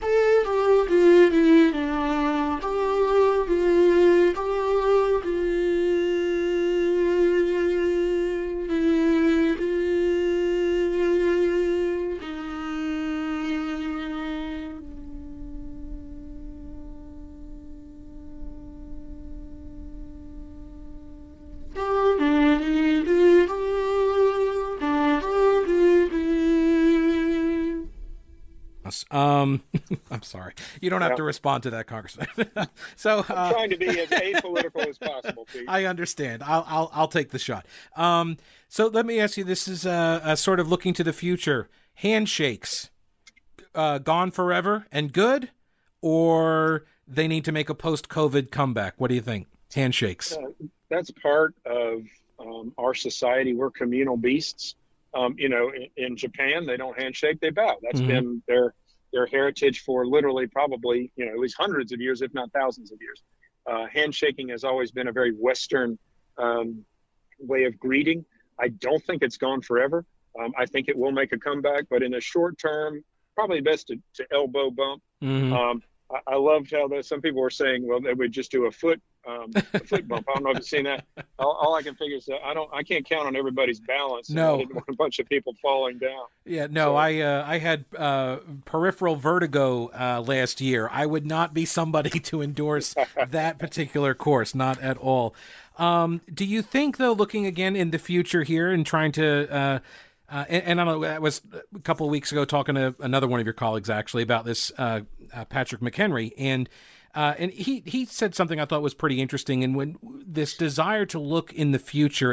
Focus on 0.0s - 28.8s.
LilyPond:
\new Staff \with { instrumentName = "viola" } { \time 4/4 \tempo 4 = 69 a'8 g'8 f'8 e'8 d'4 g'4 | f'4 g'4 f'2~ | f'2 e'4 f'4~ | f'2 dis'2~ |
dis'4 d'2.~ | d'1~ | d'4 g'8 d'8 dis'8 f'8 g'4~ | g'8 d'8 g'8 f'8 e'2 | }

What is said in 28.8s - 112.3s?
us. Um, I'm sorry, you don't have to respond to that, Congressman. so uh, I'm trying to be as apolitical as possible. I understand. I'll, I'll I'll take the shot. Um, so let me ask you: This is a, a sort of looking to the future. Handshakes uh, gone forever and good, or they need to make a post-COVID comeback. What do you think? Handshakes. Uh, that's part of um, our society, we're communal beasts. Um, you know, in, in, Japan, they don't handshake; they bow. That's mm-hmm. been their their heritage for literally probably you know at least hundreds of years, if not thousands of years. Uh, handshaking has always been a very Western um, way of greeting. I don't think it's gone forever. Um, I think it will make a comeback, but in the short term, probably best to, to elbow bump. Mm-hmm. Um, I, I loved how the, some people were saying, well, they would just do a foot um, a foot bump. I don't know if you've seen that. All, all, I can figure is that I don't, I can't count on everybody's balance. No, a bunch of people falling down. Yeah, no, so, I uh, I had uh, peripheral vertigo uh, last year. I would not be somebody to endorse that particular course, not at all. Um, do you think, though, looking again in the future here and trying to uh, uh, and, and, I know I was a couple of weeks ago talking to another one of your colleagues actually about this, uh, uh, Patrick McHenry, and uh, and he he said something I thought was pretty interesting. And when this desire to look in the future